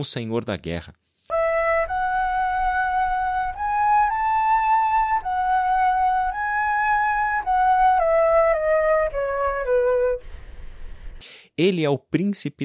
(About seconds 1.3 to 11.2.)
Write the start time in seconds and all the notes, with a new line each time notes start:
1.30 E5
1.87 F#5
3.54 G#5
4.09 A5
5.22 F#5
6.31 G#5
7.44 F#5
7.99 E5
8.53 D#5
9.12 C#5
9.64 B4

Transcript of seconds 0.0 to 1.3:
senhor da guerra.